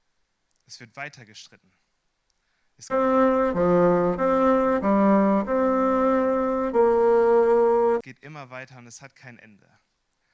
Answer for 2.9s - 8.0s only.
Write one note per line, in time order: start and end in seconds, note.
2.90 3.54 C4
3.54 4.17 F3
4.17 4.81 C4
4.81 5.45 G3
5.45 6.72 C4
6.72 8.00 A#3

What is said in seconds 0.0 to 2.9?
Es wird weiter gestritten. Es